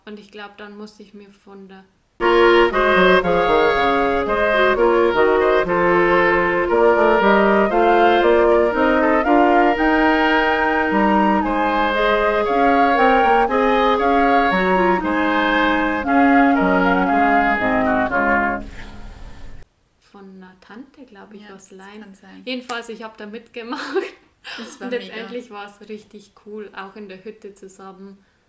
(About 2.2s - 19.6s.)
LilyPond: <<
  \new Staff \with { instrumentName = "flute" } { \time 4/4 \tempo 4 = 117 cis''4 dis''4 f''2 | dis''4 cis''8. dis''4 c''4~ c''16~ | c''8. d''4 dis''4 f''4 d''16~ | d''8. dis''4 f''4 g''4~ g''16~ |
g''4 ais''4 gis''4 dis''4 | f''4 g''4 gis''4 f''4 | ais''4 gis''2 f''4 | dis''8 f''16 fis''16 f''4 dis''4 cis''4 | }
  \new Staff \with { instrumentName = "oboe" } { \time 4/4 ais'4 c''4 cis''2 | c''4 ais'4~ ais'16 c''8 a'4~ a'16~ | a'8. ais'2 c''4~ c''16~ | c''16 ais'4 a'8 ais'2~ ais'16~ |
ais'2 c''2 | cis''2 dis''4 cis''4~ | cis''4 c''2 gis'4 | ais'4 gis'4. fis'8 f'4 | }
  \new Staff \with { instrumentName = "clarinet" } { \time 4/4 f'4 fis'4 gis'2~ | gis'8 fis'8 f'8. fis'4 f'4~ f'16~ | f'4.~ f'16 g'4 f'4~ f'16~ | f'8. dis'4 f'4 dis'4~ dis'16~ |
dis'2. gis'4~ | gis'4 ais'4 gis'2 | fis'8 f'8 dis'2 cis'4~ | cis'2 c'4 gis4 | }
  \new Staff \with { instrumentName = "bassoon" } { \time 4/4 ais4 gis8 fis8 f8 dis8 cis4 | gis4 ais8. dis4 f4~ f16~ | f8. ais8 a8 g4 a4 ais16~ | ais8. c'4 d'4 dis'4~ dis'16~ |
dis'4 g4 gis2 | cis'4 c'8 ais8 c'4 cis'4 | fis4 gis2 cis'4 | fis4 gis4 gis,4 cis4 | }
>>